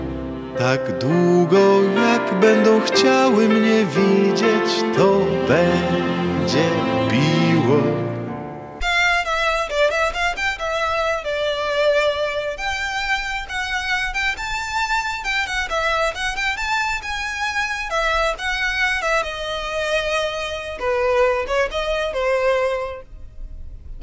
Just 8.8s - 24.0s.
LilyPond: \new Staff \with { instrumentName = "violin" } { \time 4/4 \tempo 4 = 135 f''4 e''4 d''8 e''8 f''8 g''8 | e''4. d''2~ d''8~ | d''8 g''2 fis''4. | g''8 a''2 g''8 fis''8 e''8~ |
e''8 fis''8 g''8 a''4 gis''4.~ | gis''8 e''4 fis''4. e''8 dis''8~ | dis''2. b'4~ | b'8 cis''8 dis''4 c''2 | }